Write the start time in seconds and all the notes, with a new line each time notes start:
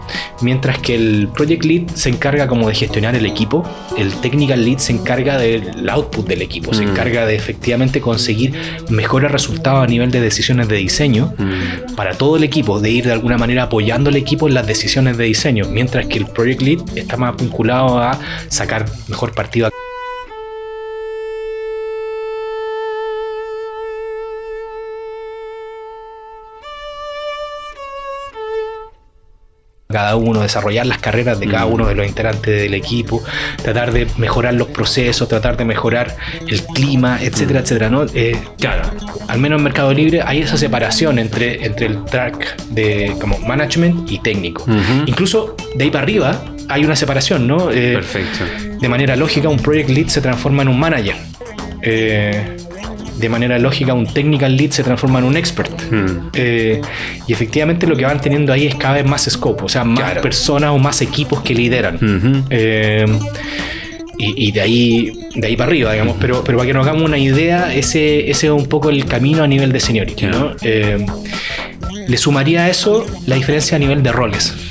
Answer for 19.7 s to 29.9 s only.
19.70 B4
20.28 A4
26.62 D5
27.75 C#5
28.33 A4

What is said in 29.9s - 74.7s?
cada uno, desarrollar las carreras de cada Mm. uno de los integrantes del equipo, tratar de mejorar los procesos, tratar de mejorar el clima, etcétera, etcétera, ¿no? Eh, Claro. al menos en Mercado Libre hay esa separación entre, entre el track de como management y técnico. Incluso de ahí para arriba hay una separación, ¿no? Eh, Perfecto. de manera lógica, un project lead se transforma en un manager. Eh, de manera lógica, un technical lead se transforma en un expert. Mm. Eh, y efectivamente lo que van teniendo ahí es cada vez más scope, o sea, más Claro. personas o más equipos que lideran. Eh, y, y de ahí de ahí para arriba, digamos, pero, pero para que nos hagamos una idea, ese, ese es un poco el camino a nivel de seniority. ¿no? Eh, le sumaría a eso la diferencia a nivel de roles.